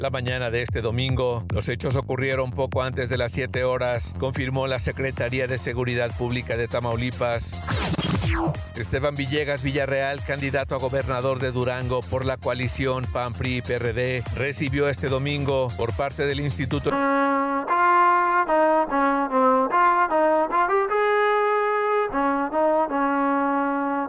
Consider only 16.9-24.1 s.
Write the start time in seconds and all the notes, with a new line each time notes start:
16.90 C#4
17.69 F4
18.47 D#4
18.90 C#4
19.29 C4
19.71 F4
20.09 D#4
20.51 F4
20.68 G4
20.89 G#4
22.12 C#4
22.51 D#4
22.89 C#4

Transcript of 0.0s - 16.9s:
la mañana de este domingo. Los hechos ocurrieron poco antes de las 7 horas, confirmó la Secretaría de Seguridad Pública de Tamaulipas. Esteban Villegas Villarreal, candidato a gobernador de Durango por la coalición PAN-PRI-PRD, recibió este domingo por parte del Instituto